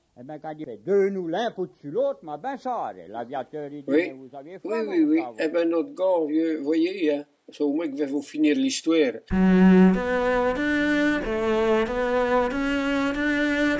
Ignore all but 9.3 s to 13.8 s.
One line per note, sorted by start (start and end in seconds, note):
9.31 9.94 F#3
9.94 10.56 B3
10.56 11.20 D4
11.24 11.86 A3
11.86 12.51 B3
12.51 13.14 C#4
13.14 13.79 D4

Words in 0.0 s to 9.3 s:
Eh bien, quand il fait deux nous l'un pour-dessus l'autre, mais ben ça, l'aviateur, il dit, oui. vous avez froid, Oui, oui, oui. Eh bien, notre gars, vieux, voyez, hein, c'est au moins que va vous finir l'histoire.